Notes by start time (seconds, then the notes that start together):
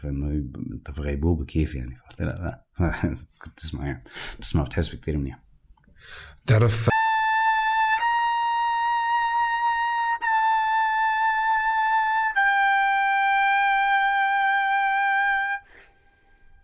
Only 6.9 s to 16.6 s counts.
6.90 A5
8.00 A#5
10.20 A5
12.34 G5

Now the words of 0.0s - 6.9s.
فإنه أنت في غيبوبة كيف يعني؟ قلت لا لا. كنت تسمع يعني. تسمع بتحس كثير منيح. تعرف